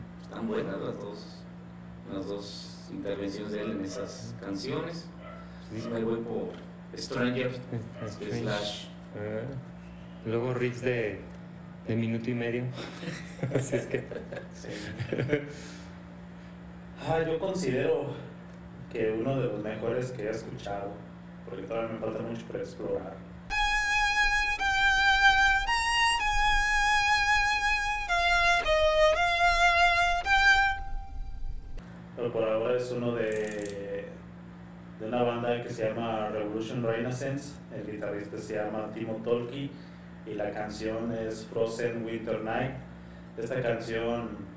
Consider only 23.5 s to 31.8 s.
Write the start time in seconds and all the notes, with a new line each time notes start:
23.50 G#5
24.59 G5
25.66 A#5
26.19 G#5
28.08 F5
28.64 D#5
29.15 F5
30.24 G5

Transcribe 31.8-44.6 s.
pero por ahora es uno de, de una banda que se llama Revolution Renaissance, el guitarrista se llama Timo Tolki y la canción es Frozen Winter Night. Esta canción